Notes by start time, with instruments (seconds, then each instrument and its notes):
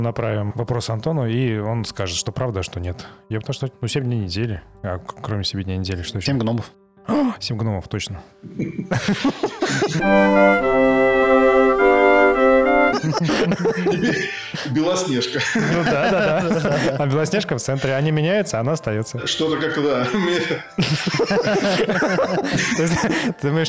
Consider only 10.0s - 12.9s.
10.00 bassoon G3, horn D4, trumpet G5
10.06 viola B4
10.34 trumpet F5
10.58 bassoon C3, horn C4, viola G4, trumpet E5
11.19 bassoon C4
11.77 bassoon B3, horn D4, trumpet F5
12.34 bassoon C4, horn C4, trumpet E5
12.63 horn D4, trumpet F5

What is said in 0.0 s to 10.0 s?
направим вопрос Антону, и он скажет, что правда, а что нет. Я потому что, ну, 7 дней недели. А кроме 7 дней недели, что еще? Семь гномов. 7 гномов, точно.